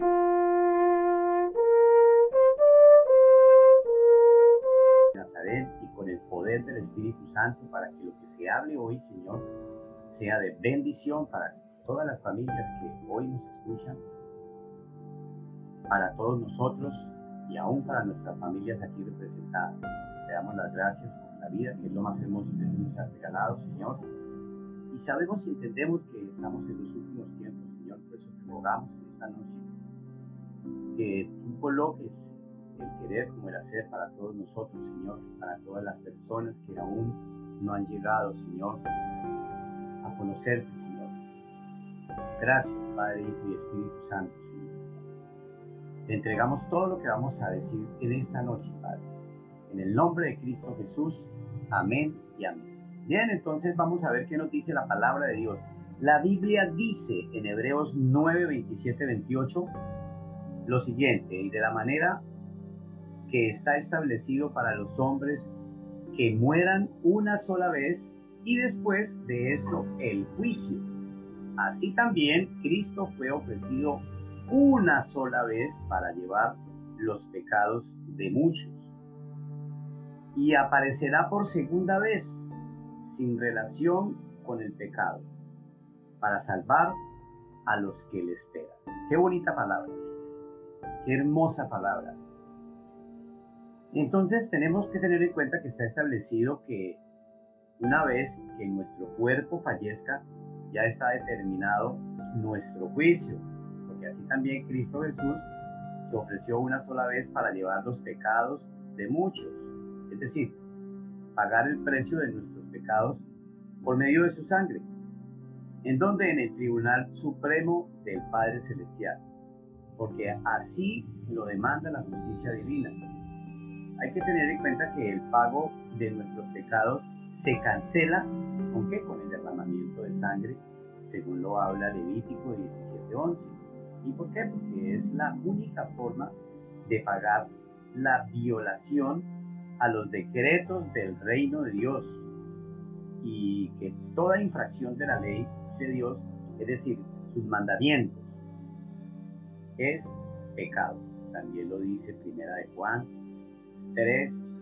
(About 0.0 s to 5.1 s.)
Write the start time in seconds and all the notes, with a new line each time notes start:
0.00 F4
1.54 A#4
2.32 C5
2.58 D5
3.06 C5
3.85 A#4
4.62 C5